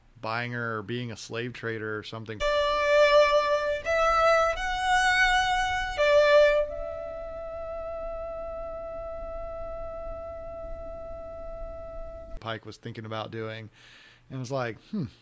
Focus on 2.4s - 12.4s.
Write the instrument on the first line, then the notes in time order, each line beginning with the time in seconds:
violin
2.40 D5
3.84 E5
4.56 F#5
5.97 D5
6.68 E5